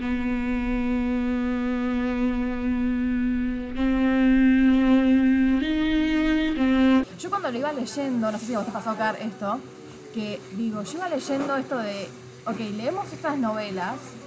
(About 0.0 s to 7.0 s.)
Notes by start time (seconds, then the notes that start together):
0.00 B3
3.75 C4
5.61 D#4
6.56 C4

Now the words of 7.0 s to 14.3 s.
yo cuando lo iba leyendo, no sé si vos te pasó Car esto, que digo, yo iba leyendo esto de, ok, leemos estas novelas